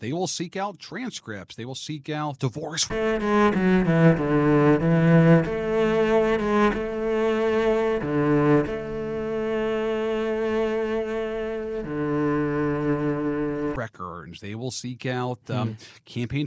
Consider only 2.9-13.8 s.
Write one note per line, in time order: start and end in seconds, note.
2.90 3.20 A3
3.20 3.52 G#3
3.54 3.85 F#3
3.85 4.17 E3
4.17 4.80 D3
4.80 5.44 E3
5.45 6.39 A3
6.39 6.71 G#3
6.73 8.01 A3
8.01 8.65 D3
8.66 11.84 A3
11.84 13.76 D3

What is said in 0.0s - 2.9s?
Mm-hmm. They will seek out transcripts. They will seek out divorce